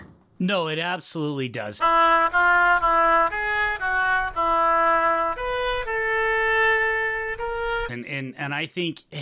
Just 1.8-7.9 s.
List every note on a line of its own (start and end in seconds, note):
1.80 2.29 E4
2.32 2.80 F4
2.80 3.30 E4
3.30 3.79 G#4
3.79 4.30 F#4
4.35 5.36 E4
5.36 5.85 B4
5.85 7.38 A4
7.38 7.89 A#4